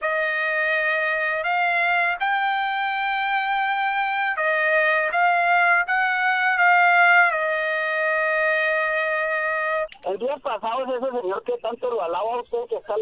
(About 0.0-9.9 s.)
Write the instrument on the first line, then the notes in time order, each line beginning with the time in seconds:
trumpet
0.01 D#5
1.43 F5
2.20 G5
4.36 D#5
5.12 F5
5.87 F#5
6.58 F5
7.31 D#5